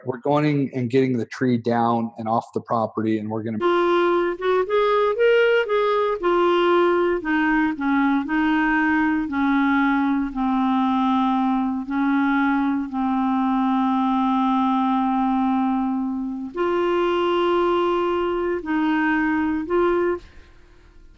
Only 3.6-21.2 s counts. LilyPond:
\new Staff \with { instrumentName = "clarinet" } { \time 4/4 \tempo 4 = 116 f'4. fis'8 gis'4 ais'4 | gis'4 f'2 dis'4 | cis'4 dis'2 cis'4~ | cis'4 c'2. |
cis'2 c'2~ | c'1~ | c'4 f'2.~ | f'4 dis'2 f'4 | }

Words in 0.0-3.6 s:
We're going and getting the tree down and off the property, and we're going to